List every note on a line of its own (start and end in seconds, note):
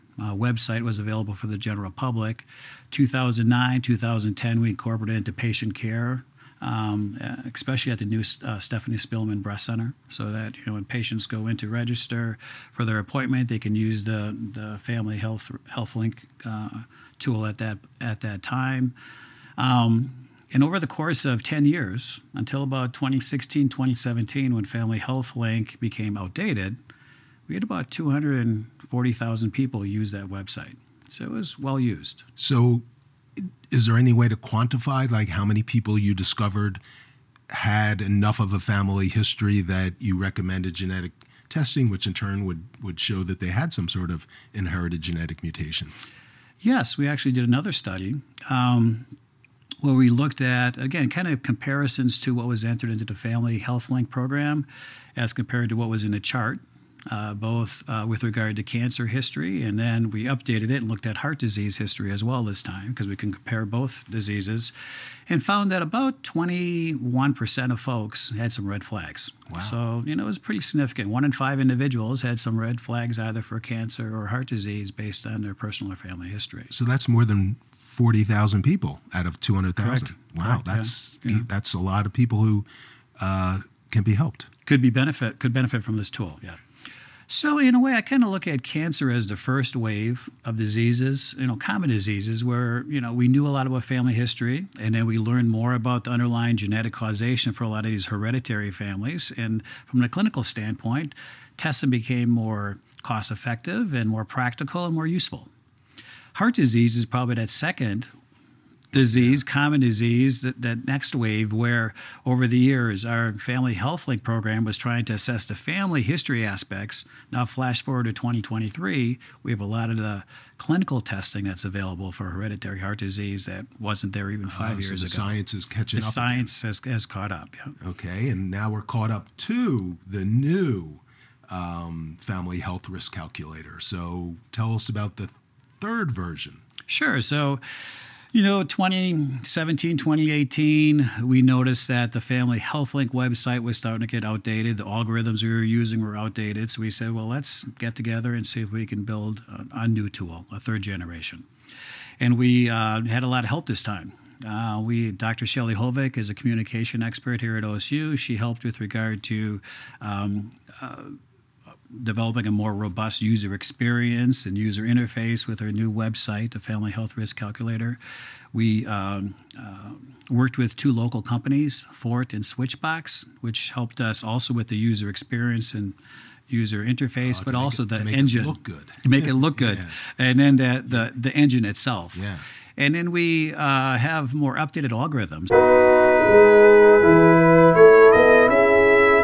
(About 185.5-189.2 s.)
185.50 186.23 B3
185.50 187.01 D#4
185.50 186.23 F#4
185.50 187.75 B4
186.25 187.02 G#3
186.25 187.37 G#4
187.01 187.74 E3
187.01 189.24 E4
187.37 187.74 B4
187.74 188.12 A3
187.74 188.50 A4
187.74 188.11 C#5
188.11 188.49 B3
188.11 188.49 D#5
188.49 189.24 C#4
188.49 189.24 G#4
188.49 189.24 E5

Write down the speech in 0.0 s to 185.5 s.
uh, website was available for the general public. 2009, 2010, we incorporated into patient care. Um, especially at the new uh, Stefanie Spielman Breast Center, so that you know when patients go in to register for their appointment, they can use the the Family Health Health Link uh, tool at that at that time. Um, and over the course of 10 years, until about 2016, 2017, when Family Health Link became outdated, we had about 240,000 people use that website. So it was well used. So, is there any way to quantify like how many people you discovered had enough of a family history that you recommended genetic testing, which in turn would, would show that they had some sort of inherited genetic mutation? Yes, we actually did another study. Um, where we looked at, again, kind of comparisons to what was entered into the Family Health Link program as compared to what was in the chart, uh, both uh, with regard to cancer history, and then we updated it and looked at heart disease history as well this time because we can compare both diseases and found that about 21% of folks had some red flags. Wow. So, you know, it was pretty significant. One in five individuals had some red flags either for cancer or heart disease based on their personal or family history. So that's more than forty thousand people out of two hundred thousand. Wow, Correct, that's yeah, yeah. that's a lot of people who uh, can be helped. Could be benefit could benefit from this tool. Yeah. So in a way, I kind of look at cancer as the first wave of diseases, you know, common diseases where you know we knew a lot about family history, and then we learned more about the underlying genetic causation for a lot of these hereditary families. And from a clinical standpoint, testing became more cost effective and more practical and more useful. Heart disease is probably that second disease, common disease, that, that next wave, where over the years our Family Health Link program was trying to assess the family history aspects. Now, flash forward to 2023, we have a lot of the clinical testing that's available for hereditary heart disease that wasn't there even five Uh, so years the ago. science is catching the up. science has, has caught up. Yeah. Okay, and now we're caught up to the new um, family health risk calculator. So tell us about the third version. Sure. So, you know, 2017, 2018, we noticed that the Family Health Link website was starting to get outdated. The algorithms we were using were outdated. So we said, well, let's get together and see if we can build a, a new tool, a third generation. And we uh, had a lot of help this time. Uh, we, Dr. Shelly Hovick is a communication expert here at OSU. She helped with regard to um, uh, developing a more robust user experience and user interface with our new website, the Family Health Risk Calculator. We um, uh, worked with two local companies, Fort and Switchbox, which helped us also with the user experience and user interface, Oh, but also it- the to make it engine look good. to make it look good, Yeah. and then the, the the engine itself. Yeah. And then we uh, have more updated algorithms.